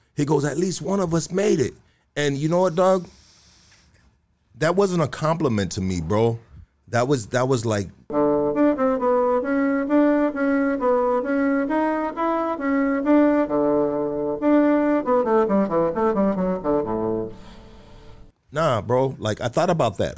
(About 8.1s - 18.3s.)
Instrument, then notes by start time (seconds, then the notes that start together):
bassoon
8.10 D3
8.53 D4
8.76 C4
8.99 B3
9.41 C#4
9.87 D4
10.33 C#4
10.79 B3
11.22 C#4
11.68 D#4
12.16 E4
12.58 C#4
13.03 D4
13.48 D3
14.40 D4
15.04 B3
15.24 A3
15.48 G3
15.68 E3
15.95 A3
16.14 G3
16.35 F#3
16.62 D3
16.83 A2